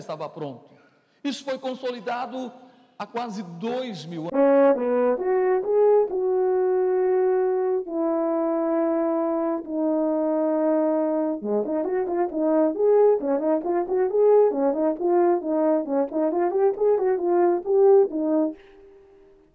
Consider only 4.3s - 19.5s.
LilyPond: \new Staff \with { instrumentName = "horn" } { \time 4/4 \tempo 4 = 135 cis'4 b4 fis'4 gis'4 | fis'1 | e'1 | dis'1 |
gis8 dis'8 fis'8 f'8 dis'4 gis'4 | cis'8 dis'8 f'8 fis'8 gis'4 cis'8 dis'8 | f'4 dis'4 cis'8 dis'8 f'8 g'8 | gis'8 fis'8 f'4 g'4 dis'4 | }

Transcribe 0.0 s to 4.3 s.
estava pronto. Isso foi consolidado há quase dois mil